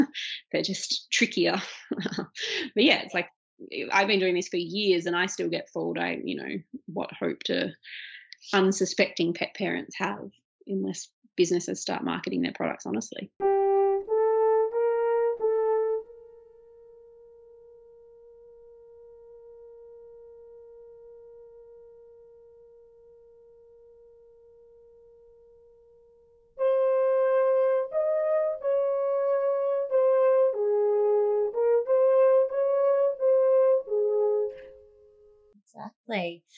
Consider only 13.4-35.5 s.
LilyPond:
\new Staff \with { instrumentName = "horn" } { \time 4/4 \tempo 4 = 91 g'4 a'4 ais'4 a'4 | ais'1~ | ais'1~ | ais'1~ |
ais'1 | c''2 dis''4 cis''4~ | cis''4 c''4 gis'4. ais'8 | c''4 cis''4 c''4 gis'4 | }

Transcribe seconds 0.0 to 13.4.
they're just trickier. but yeah, it's like, I've been doing this for years and I still get fooled. I, you know, what hope to unsuspecting pet parents have unless businesses start marketing their products honestly.